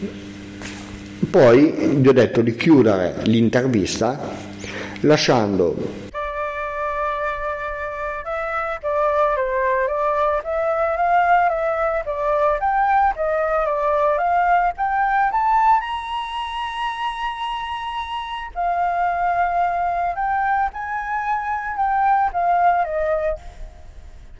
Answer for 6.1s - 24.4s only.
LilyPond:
\new Staff \with { instrumentName = "flute" } { \time 4/4 \tempo 4 = 111 d''1 | e''4 d''4 c''4 d''4 | e''4 f''4 e''4 d''4 | g''4 dis''4 d''4 f''4 |
g''4 a''4 ais''2~ | ais''2. f''4~ | f''2 g''4 gis''4~ | gis''4 g''4 f''4 dis''4 | }